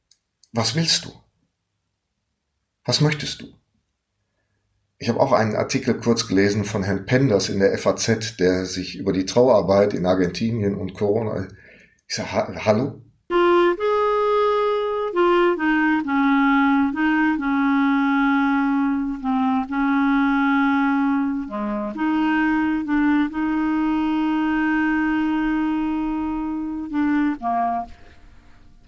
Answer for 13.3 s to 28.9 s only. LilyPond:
\new Staff \with { instrumentName = "clarinet" } { \time 4/4 \tempo 4 = 132 f'4 gis'2. | f'4 dis'4 cis'2 | dis'4 cis'2.~ | cis'4 c'4 cis'2~ |
cis'2 gis4 dis'4~ | dis'4 d'4 dis'2~ | dis'1~ | dis'2 d'4 ais4 | }